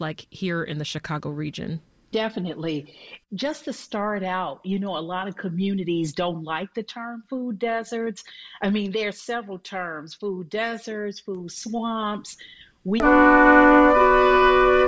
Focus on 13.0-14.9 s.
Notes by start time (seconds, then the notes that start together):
13.00 B3 D4 F#4 D5
13.93 F#4 B4